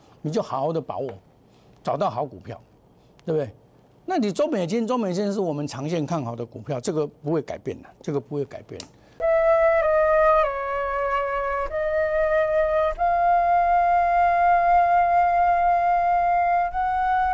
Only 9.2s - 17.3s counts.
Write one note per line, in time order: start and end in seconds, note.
9.20 9.82 E5
9.82 10.43 D#5
10.43 11.68 C#5
11.69 12.94 D#5
12.97 16.71 F5
16.71 17.33 F#5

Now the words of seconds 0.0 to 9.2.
你就好好的把握，找到好股票，对不对？那你中美金，中美金是我们长线看好的股票，这个不会改变的，这个不会改变。